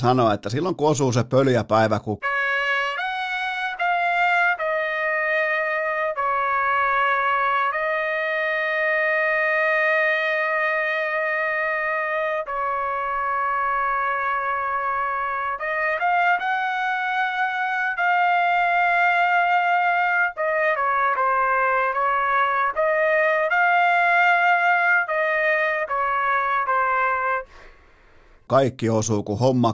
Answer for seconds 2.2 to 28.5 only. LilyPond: \new Staff \with { instrumentName = "trumpet" } { \time 4/4 \tempo 4 = 76 cis''4 fis''4 f''4 dis''4~ | dis''4 cis''2 dis''4~ | dis''1~ | dis''4 cis''2.~ |
cis''4 dis''8 f''8 fis''2 | f''2. dis''8 cis''8 | c''4 cis''4 dis''4 f''4~ | f''4 dis''4 cis''4 c''4 | }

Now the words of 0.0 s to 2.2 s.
sanoo, että silloin kun osuu se pöljäpäivä, kun